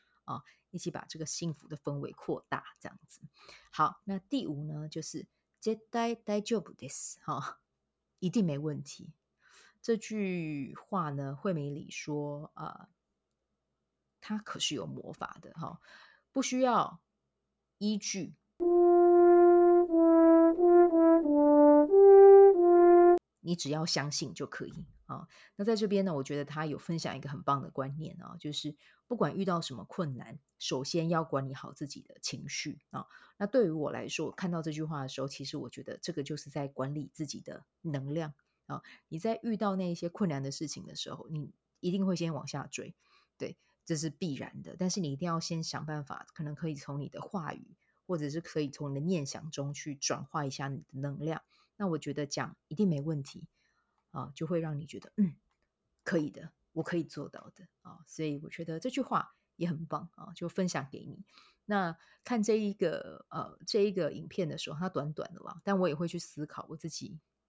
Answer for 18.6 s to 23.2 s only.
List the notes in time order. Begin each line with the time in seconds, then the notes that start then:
18.60 F4
19.88 E4
20.58 F4
20.89 E4
21.23 D4
21.88 G4
22.53 F4